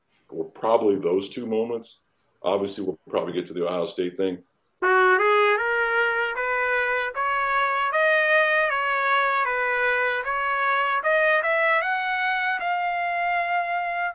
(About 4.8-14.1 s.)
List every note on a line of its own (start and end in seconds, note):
4.82 5.18 F#4
5.18 5.57 G#4
5.57 6.35 A#4
6.35 7.13 B4
7.14 7.92 C#5
7.92 8.70 D#5
8.70 9.45 C#5
9.45 10.23 B4
10.24 11.02 C#5
11.03 11.42 D#5
11.42 11.81 E5
11.81 12.59 F#5
12.60 14.14 F5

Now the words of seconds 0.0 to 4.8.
were probably those two moments. Obviously, we'll probably get to the Ohio State thing,